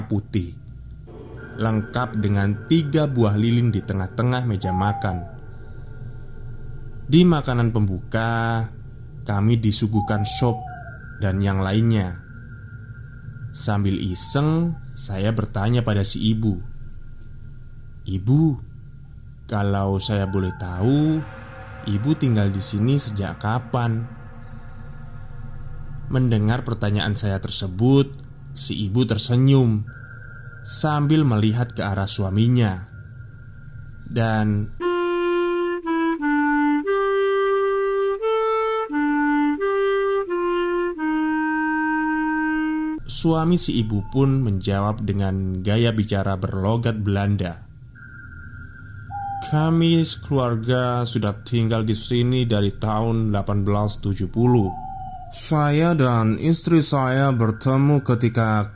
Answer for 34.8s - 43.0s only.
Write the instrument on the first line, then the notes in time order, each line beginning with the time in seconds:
clarinet
34.80 F4
35.82 E4
36.18 D4
36.83 G4
38.19 A4
38.89 D4
39.57 G4
40.26 F4
40.94 D#4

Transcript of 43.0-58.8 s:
suami si ibu pun menjawab dengan gaya bicara berlogat Belanda. Kami keluarga sudah tinggal di sini dari tahun 1870 saya dan istri saya bertemu ketika